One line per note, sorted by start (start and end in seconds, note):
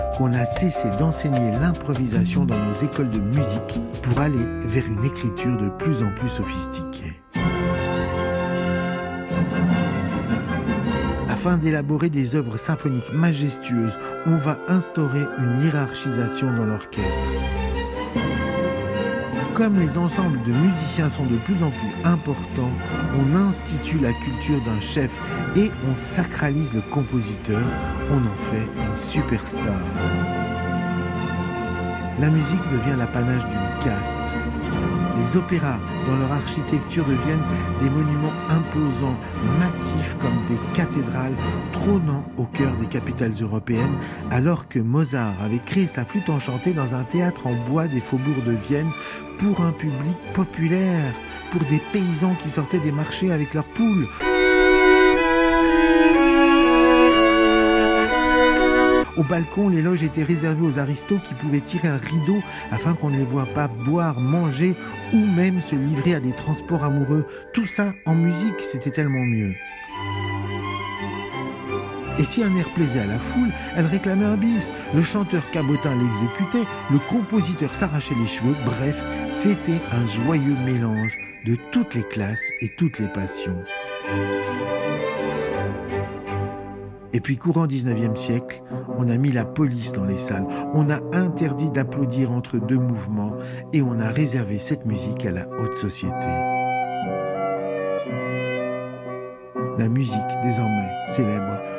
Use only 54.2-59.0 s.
54.20 55.17 D#4
54.20 55.17 F#4
54.20 56.13 B4
54.20 55.16 F#5
55.16 55.65 E4
55.16 58.08 E4
55.16 57.10 G#5
55.66 56.15 D#4
56.13 56.62 C#4
56.13 58.07 C#5
56.62 57.11 B3
57.10 58.10 A3
57.10 59.03 F#5
58.07 59.04 B3
58.07 59.04 D#4
58.07 58.56 B4
58.57 59.04 F#4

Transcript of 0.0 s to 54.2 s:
qu'on a cessé d'enseigner l'improvisation dans nos écoles de musique pour aller vers une écriture de plus en plus sophistiquée. Afin d'élaborer des œuvres symphoniques majestueuses, on va instaurer une hiérarchisation dans l'orchestre comme les ensembles de musiciens sont de plus en plus importants, on institue la culture d'un chef et on sacralise le compositeur, on en fait une superstar. La musique devient l'apanage d'une caste. Les opéras, dans leur architecture, deviennent des monuments imposants, massifs comme des cathédrales, trônant au cœur des capitales européennes, alors que Mozart avait créé sa flûte enchantée dans un théâtre en bois des faubourgs de Vienne pour un public populaire des paysans qui sortaient des marchés avec leurs poules.